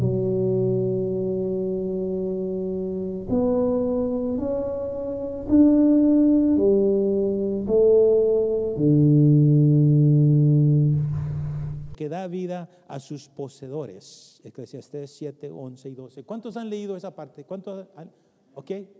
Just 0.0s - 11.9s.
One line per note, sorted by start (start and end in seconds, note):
0.00 3.27 F#3
3.29 4.38 B3
4.38 5.47 C#4
5.48 6.57 D4
6.57 7.66 G3
7.67 8.76 A3
8.76 10.94 D3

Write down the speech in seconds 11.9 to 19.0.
que da vida a sus poseedores. Eclesiastés 7, 11 y 12. ¿Cuántos han leído esa parte? ¿Cuántos han? Ok,